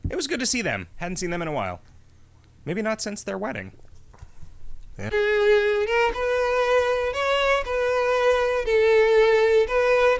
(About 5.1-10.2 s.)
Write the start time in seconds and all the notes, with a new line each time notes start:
5.11 G#4
5.86 A#4
6.14 B4
7.13 C#5
7.65 B4
8.65 A4
9.67 B4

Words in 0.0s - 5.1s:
It was good to see them. Hadn't seen them in a while. Maybe not since their wedding. Yeah.